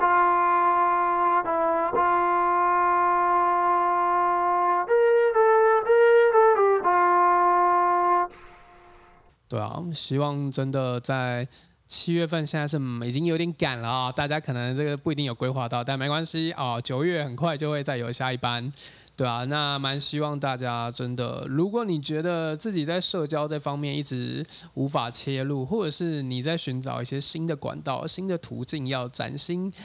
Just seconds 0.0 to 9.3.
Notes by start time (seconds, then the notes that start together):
0.00 F4
1.44 E4
1.95 F4
4.87 A#4
5.33 A4
5.85 A#4
6.32 A4
6.56 G4
6.83 F4